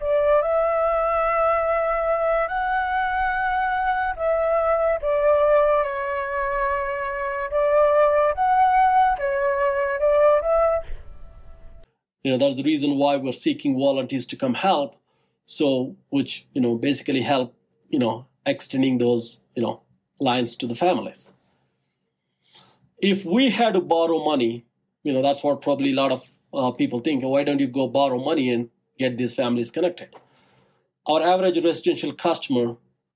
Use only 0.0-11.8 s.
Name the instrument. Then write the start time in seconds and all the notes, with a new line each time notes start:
flute
0.00 D5
0.41 E5
2.47 F#5
4.16 E5
5.01 D5
5.83 C#5
7.50 D5
8.34 F#5
9.18 C#5
9.99 D5
10.41 E5